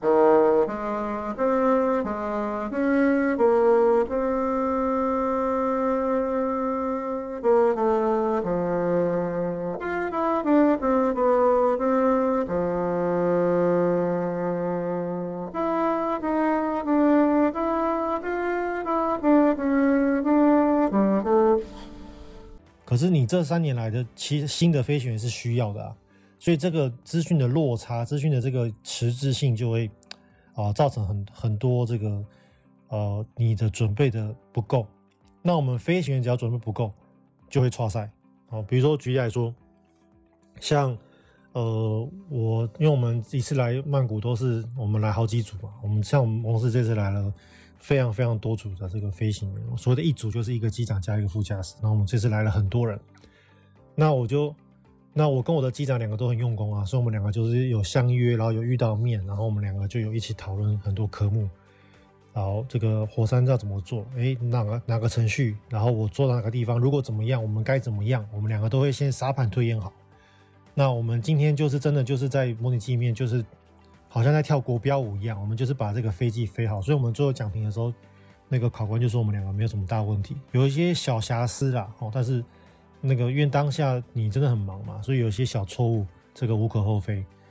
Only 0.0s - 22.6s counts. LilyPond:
\new Staff \with { instrumentName = "bassoon" } { \time 4/4 \tempo 4 = 89 dis4 gis4 c'4 gis4 | cis'4 ais4 c'2~ | c'2. ais8 a8~ | a8 f2 f'8 e'8 d'8 |
c'8 b4 c'4 f4.~ | f2. e'4 | dis'4 d'4 e'4 f'4 | e'8 d'8 cis'4 d'4 g8 a8 | }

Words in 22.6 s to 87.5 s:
可是你这三年来的其实新的飞行员是需要的啊，所以这个资讯的落差，资讯的这个迟滞性就会啊造成很很多这个呃你的准备的不够。那我们飞行员只要准备不够，就会挫赛。哦，比如说举例来说，像呃，我因为我们一次来曼谷都是我们来好几组嘛，我们像我们公司这次来了非常非常多组的这个飞行员，所谓的一组就是一个机长加一个副驾驶，然后我们这次来了很多人，那我就那我跟我的机长两个都很用功啊，所以我们两个就是有相约，然后有遇到面，然后我们两个就有一起讨论很多科目，然后这个火山要怎么做，诶，哪个哪个程序，然后我做到哪个地方，如果怎么样，我们该怎么样，我们两个都会先沙盘推演好。那我们今天就是真的就是在模拟机里面，就是好像在跳国标舞一样，我们就是把这个飞机飞好。所以我们最后讲评的时候，那个考官就说我们两个没有什么大问题，有一些小瑕疵啦，哦，但是那个因为当下你真的很忙嘛，所以有些小错误，这个无可厚非。